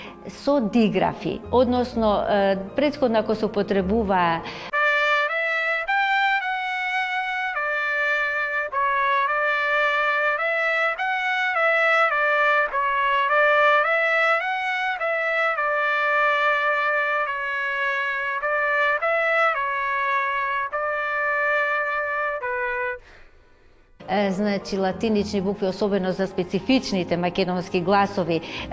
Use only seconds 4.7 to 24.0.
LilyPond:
\new Staff \with { instrumentName = "trumpet" } { \time 4/4 \tempo 4 = 105 d''4 e''4 g''4 fis''4~ | fis''4 d''2 cis''4 | d''2 e''4 fis''4 | e''4 d''4 cis''4 d''4 |
e''4 fis''4 e''4 d''4~ | d''2 cis''2 | d''4 e''4 cis''2 | d''2. b'4 | }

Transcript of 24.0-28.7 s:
значи латинични букви особено за специфичните македонски гласови,